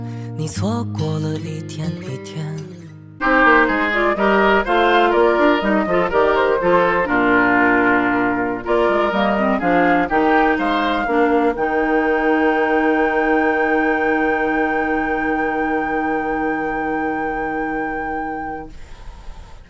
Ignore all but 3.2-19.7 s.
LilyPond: <<
  \new Staff \with { instrumentName = "flute" } { \time 4/4 \tempo 4 = 124 c''4. d''8 dis''4 f''4 | d''4 dis''4 d''8 c''4. | ais'2.~ ais'16 d''8.~ | d''16 dis''4 f''4 g''4 f''8.~ |
f''4~ f''16 g''2~ g''8.~ | g''1~ | g''1~ | g''1 | }
  \new Staff \with { instrumentName = "oboe" } { \time 4/4 g'4 gis'4 ais'4 c''4 | ais'4. a'8 ais'4 a'4 | f'2.~ f'16 ais'8.~ | ais'4~ ais'16 gis'4 g'4 c''8.~ |
c''16 ais'2.~ ais'8.~ | ais'1~ | ais'1~ | ais'1 | }
  \new Staff \with { instrumentName = "clarinet" } { \time 4/4 dis'4. f'8 g'4 f'4~ | f'4 dis'8 f'8 g'4 f'4 | d'2.~ d'16 f'8.~ | f'16 ais8 c'8 d'4 dis'4.~ dis'16~ |
dis'16 d'4 dis'2~ dis'8.~ | dis'1~ | dis'1~ | dis'1 | }
  \new Staff \with { instrumentName = "bassoon" } { \time 4/4 c'8 ais8 gis4 g4 a4 | ais8 d'8 g8 f8 dis4 f4 | ais,2.~ ais,16 ais8 gis16~ | gis16 g4 f4 dis4 gis8.~ |
gis16 ais4 dis2~ dis8.~ | dis1~ | dis1~ | dis1 | }
>>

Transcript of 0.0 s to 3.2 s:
你错过了一天一天。